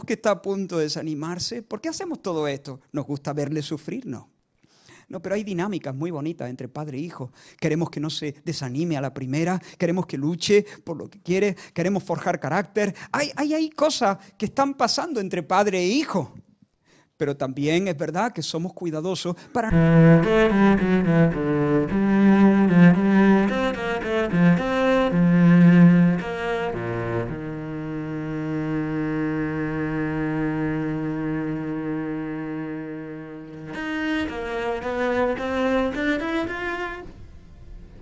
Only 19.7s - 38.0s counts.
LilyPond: \new Staff \with { instrumentName = "cello" } { \time 4/4 \tempo 4 = 111 e4 a8 g8 fis8 e8 d4 | g4. f8 g4 c'8 ais8 | a8 f8 c'4 f2 | ais4 ais,4 dis2~ |
dis1~ | dis1~ | dis2 dis'4 ais4 | b4 c'4 d'8 e'8 f'4 | }